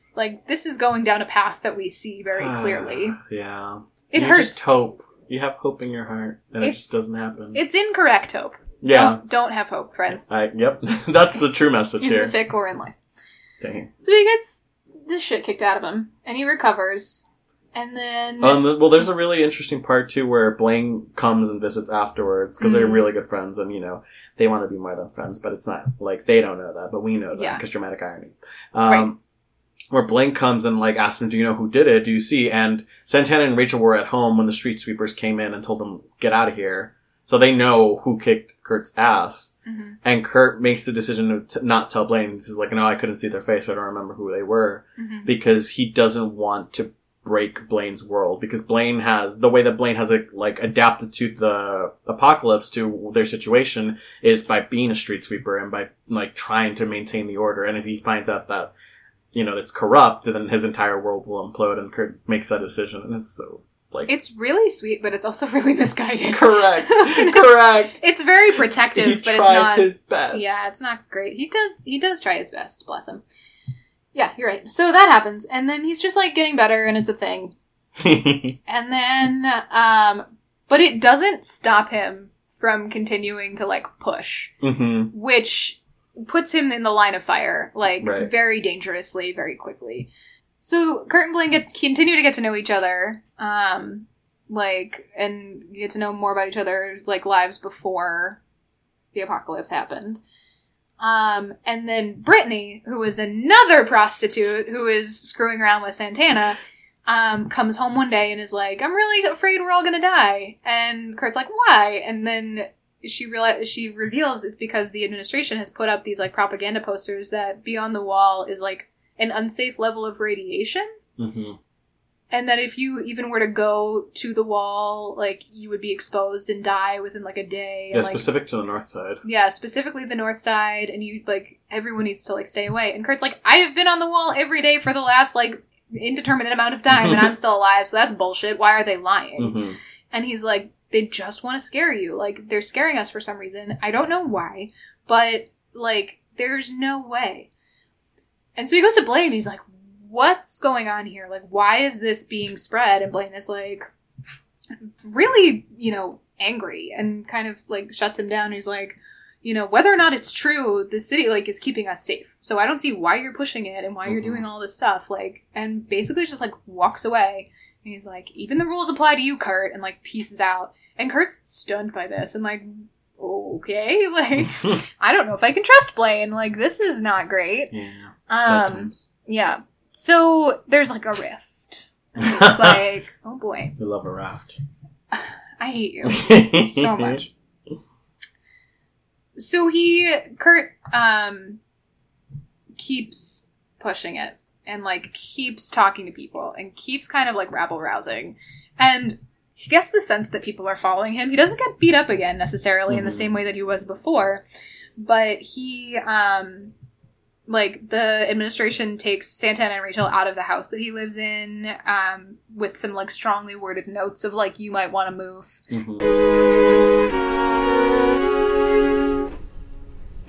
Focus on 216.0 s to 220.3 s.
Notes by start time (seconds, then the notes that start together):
216.00 G#3 D#4 G#4 B4
217.09 A#3 C#4 F#4 A#4
217.62 B3
218.17 C#4 G#4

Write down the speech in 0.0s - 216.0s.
Like this is going down a path that we see very uh, clearly. yeah. It you hurts. Just hope. You have hope in your heart, and it just doesn't happen. It's incorrect hope. yeah. Don't, don't have hope, friends. I, yep. That's the true message In here. the fic or in life. Dang. So he gets this shit kicked out of him, and he recovers, and then Um, well, there's a really interesting part too where Blaine comes and visits afterwards because they're Mhm. really good friends, and you know they want to be more than friends, but it's not like they don't know that, but we know that Yeah. because dramatic irony. Um, Right. Where Blaine comes and like asks him, "Do you know who did it? Do you see?" And Santana and Rachel were at home when the street sweepers came in and told them, "Get out of here." So they know who kicked Kurt's ass. Mhm. And Kurt makes the decision to t- not tell Blaine. He's like, no, I couldn't see their face. So I don't remember who they were Mhm. because he doesn't want to break Blaine's world because Blaine has the way that Blaine has a, like adapted to the apocalypse to their situation is by being a street sweeper and by like trying to maintain the order. And if he finds out that you know it's corrupt, then his entire world will implode. And Kurt makes that decision, and it's so like it's really sweet, but it's also really misguided. correct, It's- correct. It's very protective, He but it's tries not. his best. Yeah, it's not great. He does he does try his best, bless him. Yeah, you're right. So that happens, and then he's just like getting better, and it's a thing. And then, um, but it doesn't stop him from continuing to like push, hmm which puts him in the line of fire, like Right. very dangerously, very quickly. So Kurt and Blaine get continue to get to know each other, um, like and get to know more about each other's like lives before the apocalypse happened. Um, and then Brittany, who is another prostitute who is screwing around with Santana, um, comes home one day and is like, "I'm really afraid we're all gonna die." And Kurt's like, "Why?" And then she realize she reveals it's because the administration has put up these like propaganda posters that beyond the wall is like an unsafe level of radiation hmm and that if you even were to go to the wall like you would be exposed and die within like a day Yeah, and, like specific to the north side. yeah specifically the north side and you like everyone needs to like stay away and kurt's like i have been on the wall every day for the last like indeterminate amount of time and i'm still alive so that's bullshit why are they lying hmm and he's like, they just want to scare you. Like, they're scaring us for some reason. I don't know why, but, like, there's no way. And so he goes to Blaine he's like, what's going on here? Like, why is this being spread? And Blaine is like, really, you know, angry and kind of, like, shuts him down. He's like, you know, whether or not it's true, the city, like, is keeping us safe. So I don't see why you're pushing it and why you're Mhm. doing all this stuff. Like, and basically just, like, walks away. And he's like, even the rules apply to you, Kurt, and like pieces out. And Kurt's stunned by this and like, okay, like I don't know if I can trust Blaine. Like this is not great. yeah. Um, times. yeah. So there's like a rift. And it's like, oh boy, We love a raft. I hate you so much. So he Kurt um keeps pushing it and like keeps talking to people and keeps kind of like rabble rousing. And he gets the sense that people are following him. He doesn't get beat up again necessarily in the Mhm. same way that he was before, but he um like the administration takes Santana and Rachel out of the house that he lives in um with some like strongly worded notes of like you might want to move Mhm.